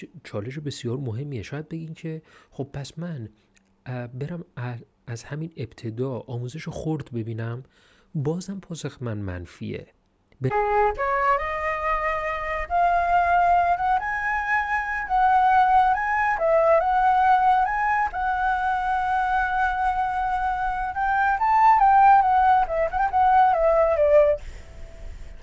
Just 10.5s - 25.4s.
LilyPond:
\new Staff \with { instrumentName = "flute" } { \time 4/4 \tempo 4 = 138 gis'4 cis''4 dis''2~ | dis''4 f''2~ f''8 fis''8 | gis''2~ gis''8 fis''4.~ | fis''8 gis''4 e''4 fis''4.~ |
fis''8 gis''4 fis''2~ fis''8~ | fis''1 | g''4 a''4 g''4 fis''4 | e''8 fis''16 g''16 fis''4 e''4 d''4 | }